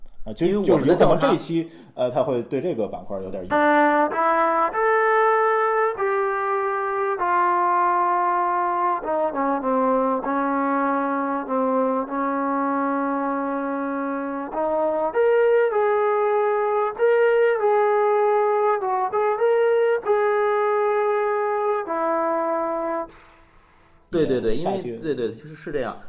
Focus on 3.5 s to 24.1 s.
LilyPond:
\new Staff \with { instrumentName = "trombone" } { \time 4/4 \tempo 4 = 98 d'4 e'4 a'2 | g'2 f'2~ | f'4 dis'8 cis'8 c'4 cis'4~ | cis'4 c'4 cis'2~ |
cis'2 dis'4 ais'4 | gis'2 ais'4 gis'4~ | gis'4 fis'8 gis'8 ais'4 gis'4~ | gis'2 e'2 | }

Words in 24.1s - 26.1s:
对对对，因为对对，就是是这样。